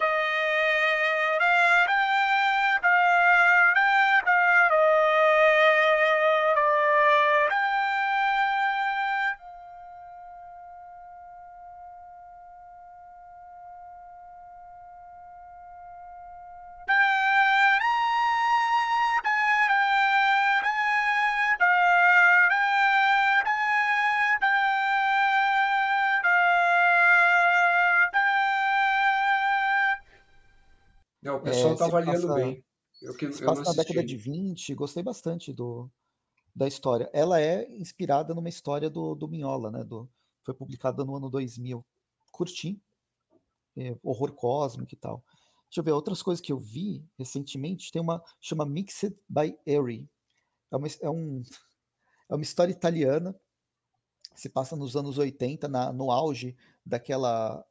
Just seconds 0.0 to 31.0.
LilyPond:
\new Staff \with { instrumentName = "trumpet" } { \time 4/4 \tempo 4 = 64 dis''4. f''8 g''4 f''4 | g''8 f''8 dis''2 d''4 | g''2 f''2~ | f''1~ |
f''2 g''4 ais''4~ | ais''8 gis''8 g''4 gis''4 f''4 | g''4 gis''4 g''2 | f''2 g''2 | }